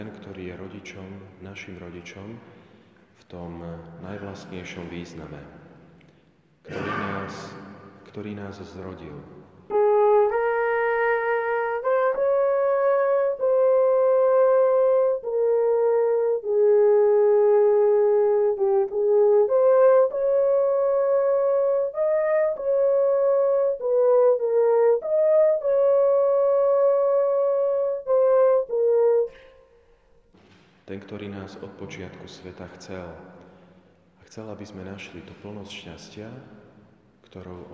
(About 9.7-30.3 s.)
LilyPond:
\new Staff \with { instrumentName = "horn" } { \time 4/4 \tempo 4 = 98 gis'4 ais'2~ ais'8 c''8 | cis''2 c''2~ | c''4 ais'2 gis'4~ | gis'2~ gis'8 g'8 gis'4 |
c''4 cis''2. | dis''4 cis''2 b'4 | ais'4 dis''4 cis''2~ | cis''2 c''4 ais'4 | }